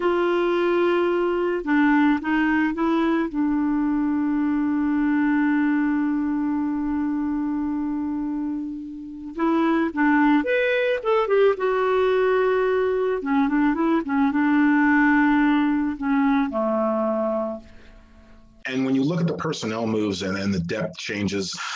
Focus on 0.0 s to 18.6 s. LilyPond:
\new Staff \with { instrumentName = "clarinet" } { \time 4/4 \tempo 4 = 109 f'2. d'4 | dis'4 e'4 d'2~ | d'1~ | d'1~ |
d'4 e'4 d'4 b'4 | a'8 g'8 fis'2. | cis'8 d'8 e'8 cis'8 d'2~ | d'4 cis'4 a2 | }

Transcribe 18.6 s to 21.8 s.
And when you look at the personnel moves and, and the depth changes